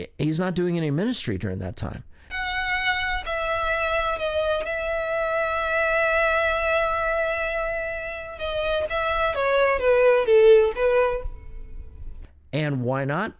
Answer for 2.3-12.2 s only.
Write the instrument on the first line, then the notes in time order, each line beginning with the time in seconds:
violin
2.30 F#5
3.25 E5
4.18 D#5
4.65 E5
8.38 D#5
8.89 E5
9.35 C#5
9.79 B4
10.25 A4
10.75 B4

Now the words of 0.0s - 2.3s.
he's not doing any ministry during that time.